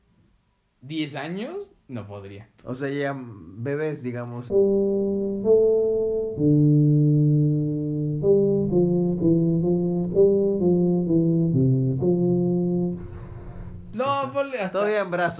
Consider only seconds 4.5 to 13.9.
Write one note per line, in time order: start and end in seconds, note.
4.50 5.43 G3
5.43 6.37 A3
6.37 8.22 D3
8.22 8.68 G3
8.71 9.17 F3
9.20 9.62 E3
9.62 10.09 F3
10.14 10.59 G3
10.59 11.06 F3
11.06 11.53 E3
11.53 12.00 C3
12.00 12.94 F3